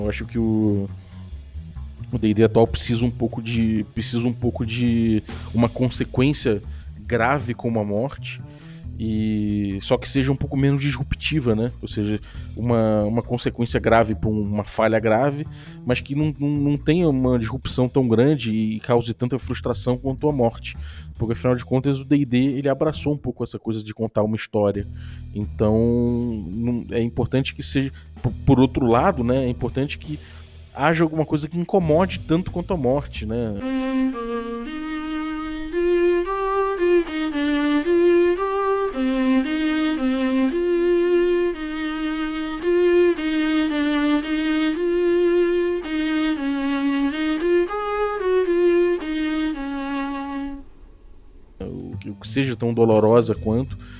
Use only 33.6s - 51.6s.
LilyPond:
\new Staff \with { instrumentName = "viola" } { \time 4/4 \tempo 4 = 113 c'4 ais4 dis'2 | f'4 g'4 f'8 dis'8 d'4 | f'4 g'4 c'4 dis'4 | c'4 f'2 dis'4~ |
dis'4 f'4 dis'4 d'4 | dis'4 f'2 dis'4 | cis'4. dis'8 f'8 gis'4 fis'8 | f'4 dis'4 cis'2 | }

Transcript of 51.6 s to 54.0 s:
O, que seja tão dolorosa quanto,